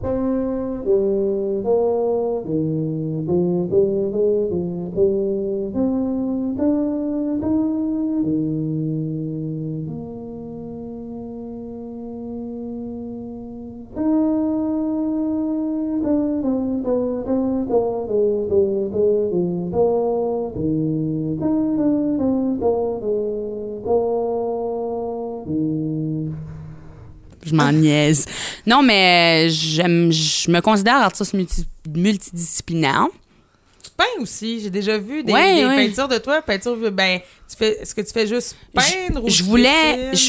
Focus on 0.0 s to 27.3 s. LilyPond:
\new Staff \with { instrumentName = "tuba" } { \time 4/4 \tempo 4 = 73 c'4 g4 ais4 dis4 | f8 g8 gis8 f8 g4 c'4 | d'4 dis'4 dis2 | ais1~ |
ais4 dis'2~ dis'8 d'8 | c'8 b8 c'8 ais8 gis8 g8 gis8 f8 | ais4 dis4 dis'8 d'8 c'8 ais8 | gis4 ais2 dis4 | }